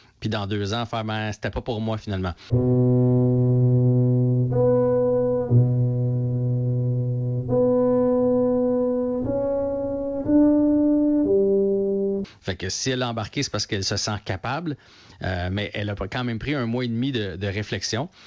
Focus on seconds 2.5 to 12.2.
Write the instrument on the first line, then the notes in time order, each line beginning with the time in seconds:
tuba
2.51 B2
4.51 B3
5.50 B2
7.48 B3
9.25 C#4
10.25 D4
11.24 G3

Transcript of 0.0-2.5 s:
puis dans deux ans faire ben c'était pas pour moi finalement.